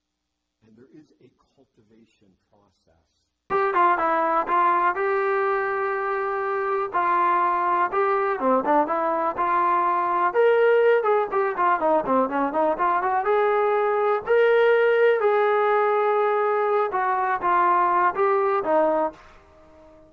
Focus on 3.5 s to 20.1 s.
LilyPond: \new Staff \with { instrumentName = "trombone" } { \time 4/4 \tempo 4 = 123 g'8 f'8 e'4 f'4 g'4~ | g'2. f'4~ | f'4 g'4 c'8 d'8 e'4 | f'2 ais'4. gis'8 |
g'8 f'8 dis'8 c'8 cis'8 dis'8 f'8 fis'8 | gis'2 ais'2 | gis'2.~ gis'8 fis'8~ | fis'8 f'4. g'4 dis'4 | }